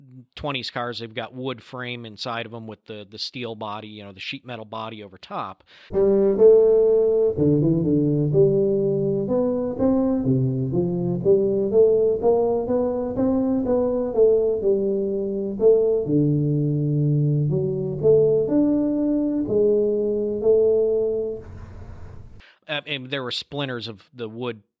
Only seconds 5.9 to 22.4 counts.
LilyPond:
\new Staff \with { instrumentName = "tuba" } { \time 4/4 \tempo 4 = 124 g4 a2 d8 e8 | d4 g2 b4 | c'4 c4 f4 g4 | a4 ais4 b4 c'4 |
b4 a4 g2 | a4 d2. | fis4 a4 d'2 | gis2 a2 | }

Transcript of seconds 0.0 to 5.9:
20s cars, they've got wood frame inside of them with the, the steel body, you know, the sheet metal body over top.